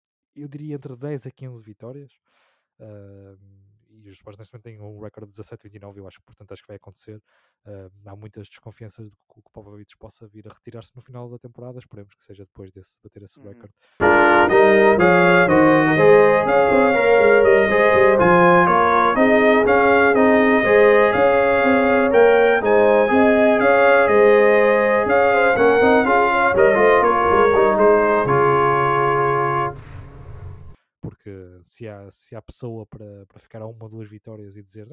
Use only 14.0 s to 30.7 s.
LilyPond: <<
  \new Staff \with { instrumentName = "trumpet" } { \time 4/4 \tempo 4 = 122 ais'4 dis''4 f''4 dis''4~ | dis''4 f''2 dis''4~ | dis''8 gis''4 cis''4 dis''4 f''8~ | f''8 dis''2 f''4.~ |
f''8 g''4 gis''2 f''8~ | f''8 dis''2 f''4 fis''8~ | fis''8 f''4 dis''4 cis''4. | c''4 cis''2. | }
  \new Staff \with { instrumentName = "horn" } { \time 4/4 f'4 ais'4 cis''4 c''8. ais'16 | c''4 cis''2~ cis''8 c''8~ | c''4. ais'4 gis'4.~ | gis'4. c''4 cis''4.~ |
cis''4. c''4 dis''4 cis''8~ | cis''8 c''2 cis''8 c''8 ais'8~ | ais'8 gis'8 cis''4 c''8 ais'4. | gis'1 | }
  \new Staff \with { instrumentName = "trombone" } { \time 4/4 d'4 dis'4 gis'4 fis'4 | gis'2 ais'4. gis'8~ | gis'8 f'2 dis'4 cis'8~ | cis'8 dis'4 gis'2~ gis'8~ |
gis'8 ais'4 dis'4 gis'4.~ | gis'2.~ gis'8 cis'8 | dis'8 f'4 ais'8 f'4. dis'8~ | dis'4 f'2. | }
  \new Staff \with { instrumentName = "tuba" } { \time 4/4 gis4 g4 f4 dis4 | gis4 cis'8 c'8 ais8 gis8 g8 gis8 | g8 f4 ais4 c'4 cis'8~ | cis'8 c'4 gis4 cis'4 c'8~ |
c'8 ais4 gis4 c'4 cis'8~ | cis'8 gis2 cis'4 ais8 | c'8 cis'4 g8 a8 ais8 gis8 g8 | gis4 cis2. | }
>>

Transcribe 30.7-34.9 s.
porque se há, se há pessoa para, para ficar a uma ou duas vitórias e dizer